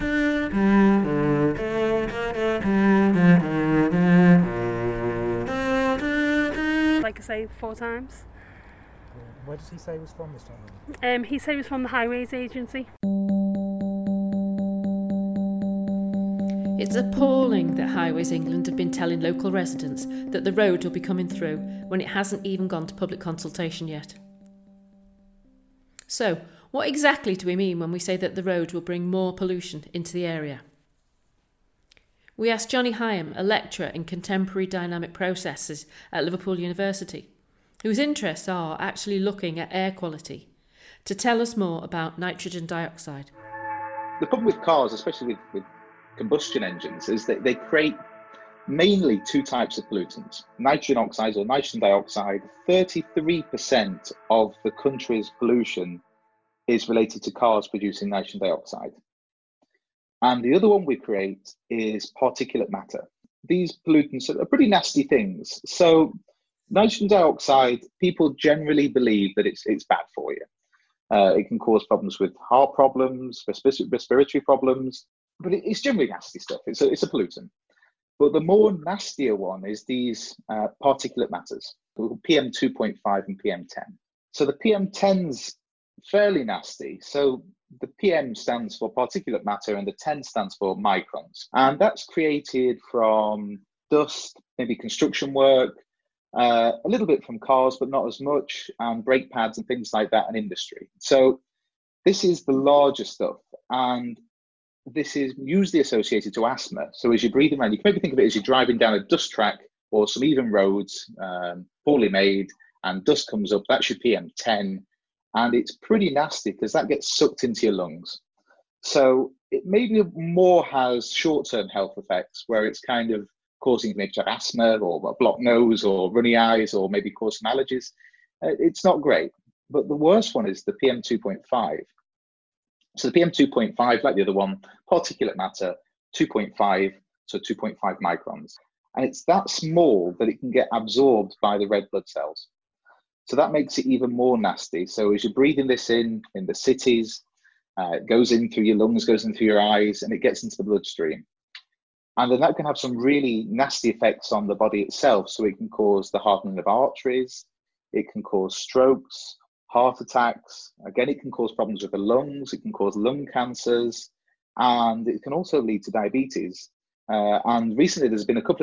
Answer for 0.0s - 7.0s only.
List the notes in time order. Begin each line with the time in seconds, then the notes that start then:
0.00 D4
0.51 G3
1.03 D3
1.57 A3
2.09 A#3
2.34 A3
2.63 G3
3.14 F3
3.40 D#3
3.91 F3
4.42 A#2
5.47 C4
5.99 D4
6.55 D#4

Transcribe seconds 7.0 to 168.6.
like I say, four times. Where does he say he was from this time? Um, he said he was from the Highways Agency. It's appalling that Highways England have been telling local residents that the road will be coming through when it hasn't even gone to public consultation yet. So, what exactly do we mean when we say that the road will bring more pollution into the area? We asked Johnny Hyam, a lecturer in contemporary dynamic processes at Liverpool University, whose interests are actually looking at air quality, to tell us more about nitrogen dioxide. The problem with cars, especially with, with combustion engines, is that they create mainly two types of pollutants nitrogen oxides or nitrogen dioxide. 33% of the country's pollution is related to cars producing nitrogen dioxide. And the other one we create is particulate matter. These pollutants are pretty nasty things. So, nitrogen dioxide, people generally believe that it's, it's bad for you. Uh, it can cause problems with heart problems, respiratory problems, but it's generally nasty stuff. It's a, it's a pollutant. But the more nastier one is these uh, particulate matters, PM2.5 and PM10. So the PM10's fairly nasty. So the PM stands for particulate matter and the 10 stands for microns. And that's created from dust, maybe construction work, uh, a little bit from cars, but not as much, and brake pads and things like that, and industry. So this is the larger stuff. And this is usually associated to asthma. So as you're breathing around, you can maybe think of it as you're driving down a dust track or some even roads, um, poorly made, and dust comes up. That's your PM10, and it's pretty nasty because that gets sucked into your lungs. So it maybe more has short-term health effects where it's kind of causing maybe to have asthma or a blocked nose or runny eyes or maybe cause some allergies. Uh, it's not great. But the worst one is the PM2.5 so the PM 2.5, like the other one, particulate matter 2.5, so 2.5 microns. And it's that small that it can get absorbed by the red blood cells. So that makes it even more nasty. So as you're breathing this in in the cities, uh, it goes in through your lungs, goes in through your eyes, and it gets into the bloodstream. And then that can have some really nasty effects on the body itself. So it can cause the hardening of arteries, it can cause strokes, heart attacks. Again, it can cause problems with the lungs, it can cause lung cancers, and it can also lead to diabetes. Uh, and recently, there's been a couple